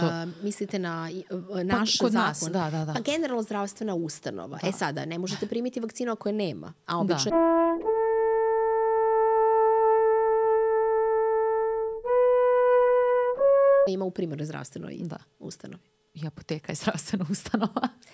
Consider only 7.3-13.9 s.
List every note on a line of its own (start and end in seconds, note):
7.30 7.80 E4
7.84 12.03 A4
12.03 13.35 B4
13.37 13.87 C#5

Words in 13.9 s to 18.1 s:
ima u primarnoj zdravstvenoj da. ustanovi i apoteka je zdravstvena ustanova.